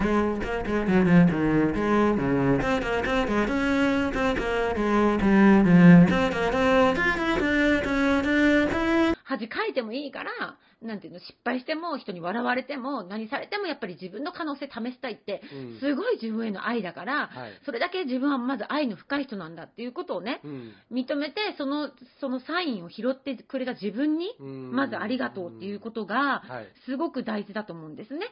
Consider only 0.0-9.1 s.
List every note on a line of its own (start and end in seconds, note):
0.00 0.41 G#3
0.43 0.65 A#3
0.66 0.87 G#3
0.87 1.06 F#3
1.06 1.27 F3
1.30 1.74 D#3
1.75 2.17 G#3
2.17 2.61 C#3
2.61 2.82 C4
2.82 3.04 A#3
3.05 3.27 C4
3.27 3.47 G#3
3.47 4.12 C#4
4.14 4.36 C4
4.37 4.75 A#3
4.75 5.19 G#3
5.21 5.64 G3
5.64 6.08 F3
6.10 6.31 C4
6.31 6.52 A#3
6.52 6.96 C4
6.96 7.17 F4
7.17 7.39 E4
7.39 7.83 D4
7.84 8.24 C#4
8.24 8.67 D4
8.72 9.14 E4